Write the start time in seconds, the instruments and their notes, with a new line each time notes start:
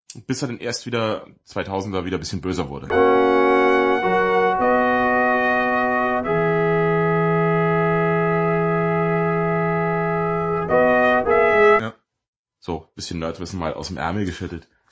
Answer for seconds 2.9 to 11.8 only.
2.90 tuba A#3, trombone C#4, horn F#4, trumpet F#5
4.01 tuba F#3, trombone F#4, horn A#4
4.56 tuba B3, horn B4, trumpet D#5
6.23 tuba E3, trombone G#4, trumpet E5
10.68 tuba B3, trombone F#4, trumpet D#5
11.24 tuba A#3, trombone G#4, trumpet E5
11.52 tuba G#3